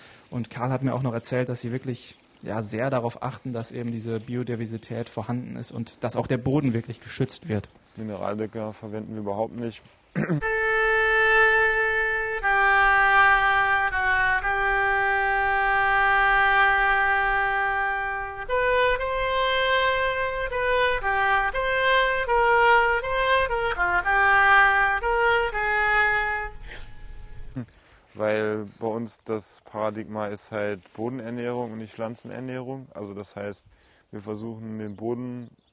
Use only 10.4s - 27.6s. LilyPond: \new Staff \with { instrumentName = "oboe" } { \time 4/4 \tempo 4 = 119 a'1 | g'2. fis'4 | g'1~ | g'1 |
b'4 c''2. | b'4 g'4 c''4. ais'8~ | ais'4 c''4 ais'8 f'8 g'4~ | g'4 ais'4 gis'2 | }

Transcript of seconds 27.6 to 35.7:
weil bei uns das Paradigma ist halt Bodenernährung und nicht Pflanzenernährung. Also das heißt, wir versuchen den Boden